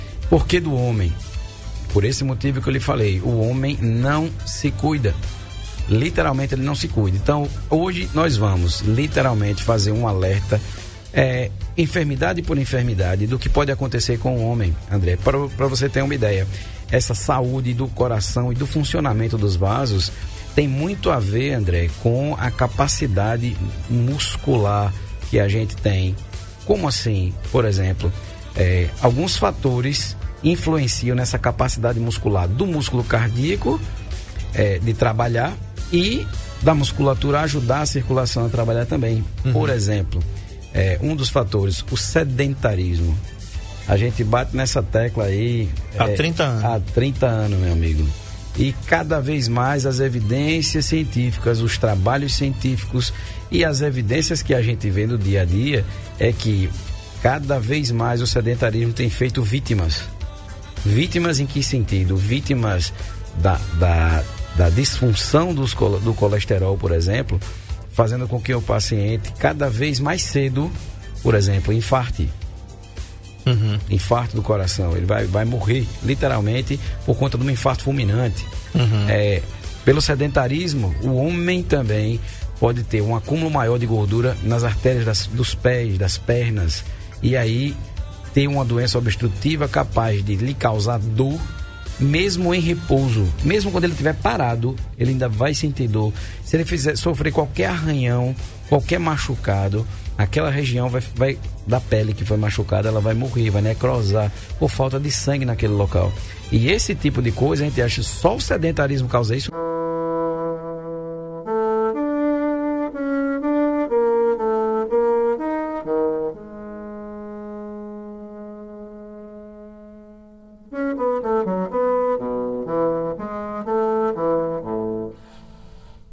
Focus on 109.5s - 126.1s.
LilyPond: \new Staff \with { instrumentName = "bassoon" } { \time 4/4 \tempo 4 = 123 e1 | a4 d'2 cis'4 | d'4 ais4 a4 ais4 | dis'4 dis4 gis2~ |
gis1~ | gis2. cis'8 b8 | a8 fis8 b4 b,4 e4 | gis4 a4 e4 a,4 | }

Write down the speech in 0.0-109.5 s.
Por que do homem? Por esse motivo que eu lhe falei, o homem não se cuida. literalmente ele não se cuida. Então, hoje nós vamos literalmente fazer um alerta é, enfermidade por enfermidade do que pode acontecer com o homem, André. Para você ter uma ideia, essa saúde do coração e do funcionamento dos vasos tem muito a ver, André, com a capacidade muscular que a gente tem. Como assim? Por exemplo, é, alguns fatores influenciam nessa capacidade muscular do músculo cardíaco é, de trabalhar e da musculatura ajudar a circulação a trabalhar também. Uhum. Por exemplo, é, um dos fatores, o sedentarismo. A gente bate nessa tecla aí. Há é, 30 anos. Há 30 anos, meu amigo. E cada vez mais as evidências científicas, os trabalhos científicos e as evidências que a gente vê no dia a dia é que cada vez mais o sedentarismo tem feito vítimas. Vítimas em que sentido? Vítimas da, da, da disfunção dos, do colesterol, por exemplo, fazendo com que o paciente cada vez mais cedo, por exemplo, infarte. Uhum. Infarto do coração. Ele vai, vai morrer, literalmente, por conta de um infarto fulminante. Uhum. É, pelo sedentarismo, o homem também pode ter um acúmulo maior de gordura nas artérias das, dos pés, das pernas, e aí ter uma doença obstrutiva capaz de lhe causar dor, mesmo em repouso, mesmo quando ele estiver parado, ele ainda vai sentir dor. Se ele fizer sofrer qualquer arranhão, qualquer machucado, aquela região vai, vai da pele que foi machucada, ela vai morrer, vai necrosar por falta de sangue naquele local. E esse tipo de coisa a gente acha só o sedentarismo causa isso?